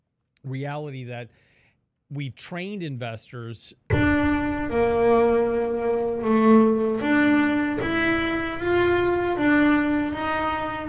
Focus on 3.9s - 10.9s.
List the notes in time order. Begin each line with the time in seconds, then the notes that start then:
3.92 D4
4.70 A#3
6.23 A3
7.00 D4
7.81 E4
8.59 F4
9.36 D4
10.13 D#4